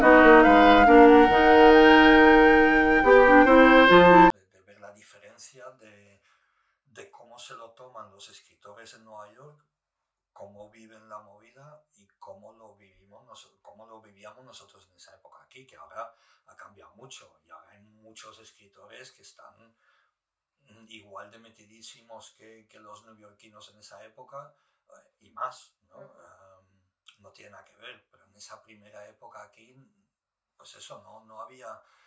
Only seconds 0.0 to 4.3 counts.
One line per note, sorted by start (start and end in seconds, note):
0.00 0.23 B3
0.00 0.85 D#4
0.00 0.43 F#4
0.00 0.42 D#5
0.23 0.44 A#3
0.42 0.86 G#3
0.42 0.86 B4
0.42 1.07 F5
0.85 1.28 A#3
0.85 1.28 D4
0.85 3.02 A#4
1.07 1.72 F#5
1.28 3.01 D#3
1.28 3.04 D#4
1.73 3.89 G5
3.03 3.45 B3
3.03 3.25 G4
3.03 3.45 G4
3.27 3.46 D4
3.45 3.88 C4
3.45 3.87 E4
3.45 4.30 C5
3.87 4.30 F3
3.87 4.08 F4
3.87 4.30 A5
4.09 4.30 E4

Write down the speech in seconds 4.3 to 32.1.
de ver la diferencia de de cómo se lo toman los escritores en Nueva York, cómo viven la movida y cómo lo, vivimos, cómo lo vivíamos nosotros en esa época aquí, que ahora ha cambiado mucho y ahora hay muchos escritores que están igual de metidísimos que, que los neoyorquinos en esa época eh, y más, ¿no? no tiene nada que ver, pero en esa primera época aquí, pues eso, no, no había